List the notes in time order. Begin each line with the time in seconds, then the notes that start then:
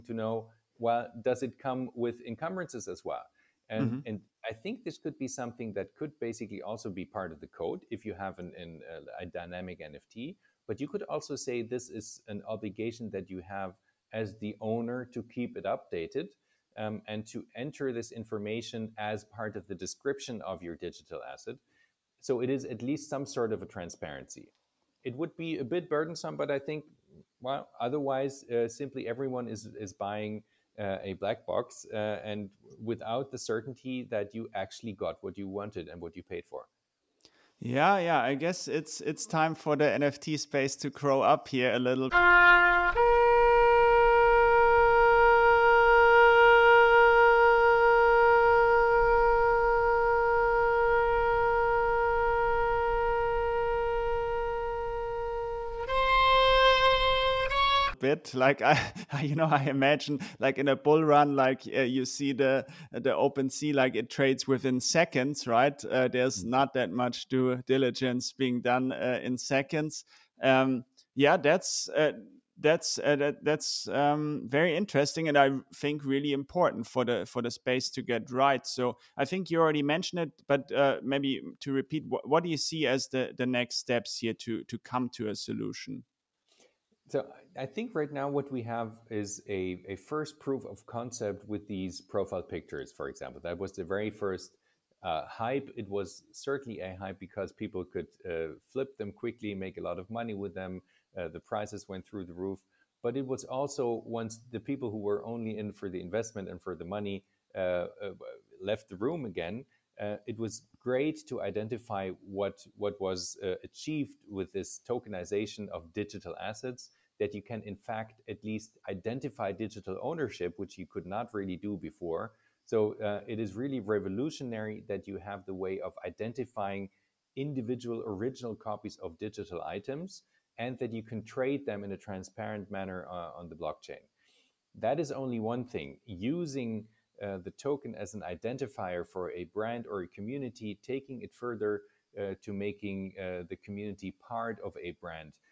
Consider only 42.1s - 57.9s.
42.11 F4
42.95 A#4
55.87 C5
57.49 C#5